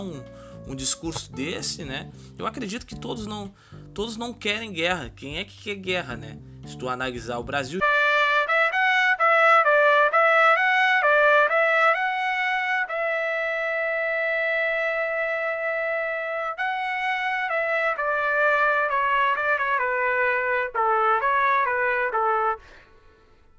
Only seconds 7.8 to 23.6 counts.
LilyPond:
\new Staff \with { instrumentName = "trumpet" } { \time 4/4 \tempo 4 = 130 d''4. e''8 fis''4 e''4 | d''4 e''4 fis''4 d''4 | e''4 fis''2 e''4~ | e''1~ |
e''2. fis''4~ | fis''4 e''4 d''2 | cis''4 d''8 cis''8 b'2 | a'4 cis''4 b'4 a'4 | }